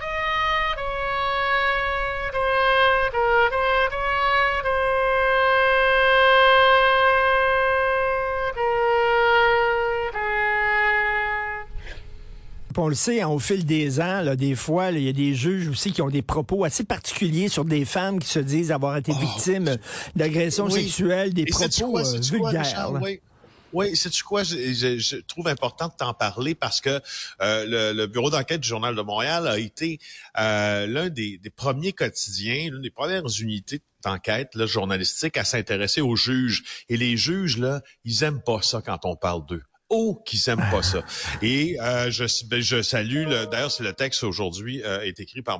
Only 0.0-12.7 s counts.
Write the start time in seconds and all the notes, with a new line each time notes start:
0.00 D#5
0.76 C#5
2.32 C5
3.12 A#4
3.51 C5
3.90 C#5
4.63 C5
8.55 A#4
10.13 G#4